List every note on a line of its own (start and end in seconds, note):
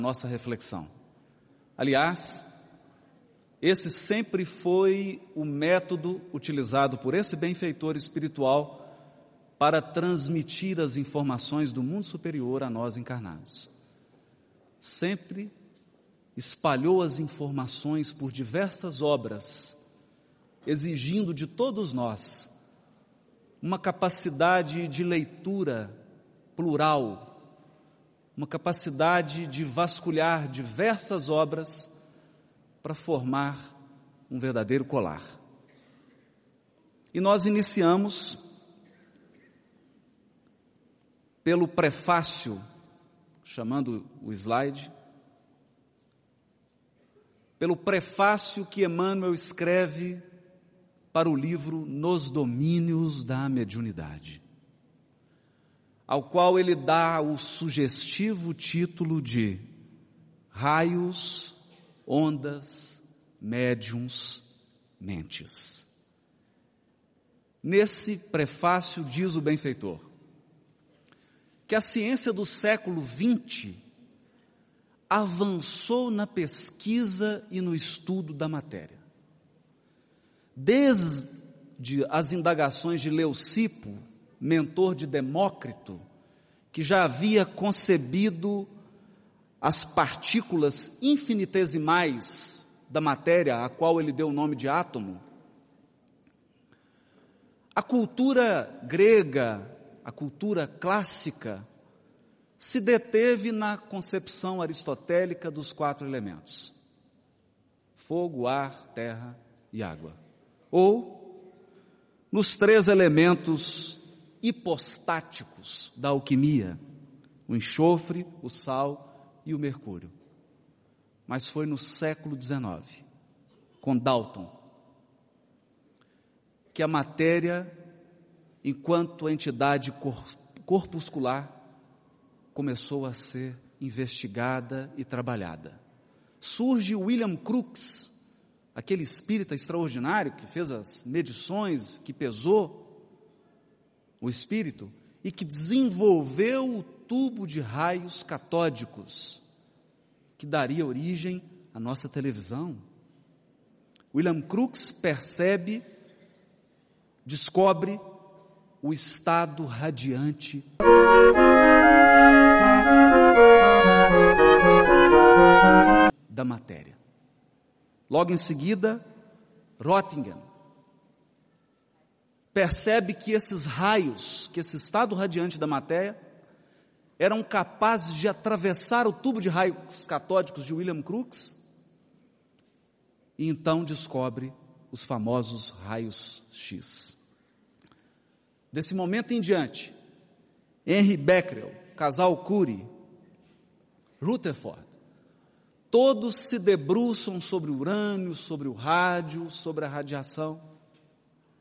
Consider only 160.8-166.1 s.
160.80 161.34 A#3
160.80 161.07 F4
160.80 161.33 A#4
160.80 161.30 C#5
161.08 161.33 F#4
161.33 161.83 C4
161.33 161.57 F4
161.33 163.34 G#4
161.33 161.82 D#5
161.57 162.04 D#4
161.82 162.59 C#4
161.82 162.30 F5
162.04 162.55 C#4
162.30 162.81 D#5
162.58 162.83 G#3
162.58 162.84 C4
162.83 163.08 C#4
162.83 163.10 C#4
162.83 163.84 F5
163.09 163.34 C4
163.09 163.35 F4
163.34 163.59 A#3
163.34 164.10 A#4
163.34 164.35 C#5
163.60 163.82 G#3
163.82 164.08 F#3
163.82 164.10 F#5
164.08 164.33 F3
164.08 164.35 G#4
164.08 165.12 G#5
164.35 164.60 D#3
164.35 164.60 F#4
164.35 164.57 D#5
164.57 164.86 F3
164.57 164.85 G#4
164.57 164.83 C#5
164.84 165.10 C#3
164.84 165.61 F4
164.84 165.09 B4
165.10 165.34 D#3
165.10 165.85 A#4
165.10 166.10 F#5
165.34 165.60 F3
165.61 165.86 F#3
165.61 166.10 D#4
165.85 166.10 G#3
165.85 166.10 C5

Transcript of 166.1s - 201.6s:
da matéria. Logo em seguida, Rottingen percebe que esses raios, que esse estado radiante da matéria, eram capazes de atravessar o tubo de raios catódicos de William Crookes e então descobre os famosos raios X. Desse momento em diante, Henry Becquerel, casal Curie, Rutherford, todos se debruçam sobre o urânio, sobre o rádio, sobre a radiação